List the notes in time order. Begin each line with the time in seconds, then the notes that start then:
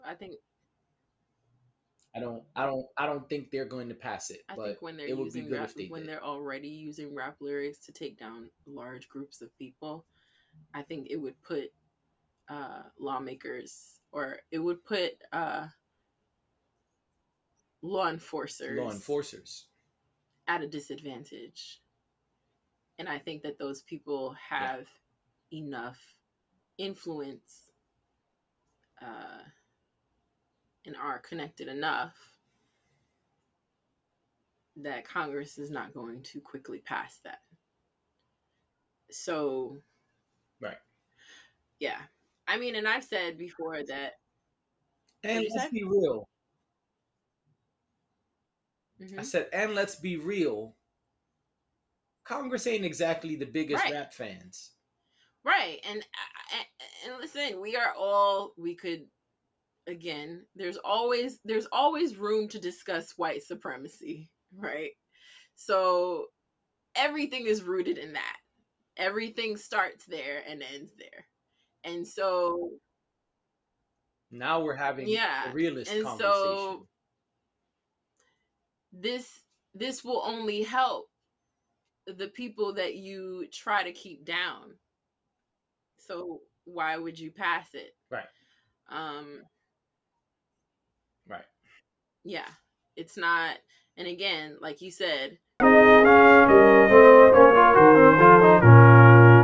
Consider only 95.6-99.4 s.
95.60 C4 D#4 G#4 D#5
96.03 C#4 F5
96.46 G3 A#4 D#5
96.89 A3 C4 C5
97.32 A#3 C#4 C#5
97.53 F4 A#4
97.74 D#3 F#4 C5
97.95 C4
98.17 F3 F4 A4
98.41 D#4
98.61 A#2 C#4 F4 A#4